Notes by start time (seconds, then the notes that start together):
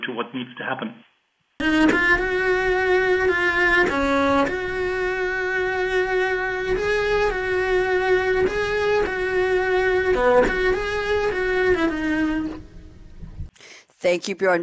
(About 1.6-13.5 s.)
1.60 D#4
1.92 F4
2.18 F#4
3.28 F4
3.89 C#4
4.47 F#4
6.76 G#4
7.30 F#4
8.46 G#4
9.06 F#4
10.14 B3
10.48 F#4
10.74 G#4
11.31 F#4
11.74 E4
11.89 D#4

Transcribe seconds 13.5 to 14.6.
Thank you, Bjorn.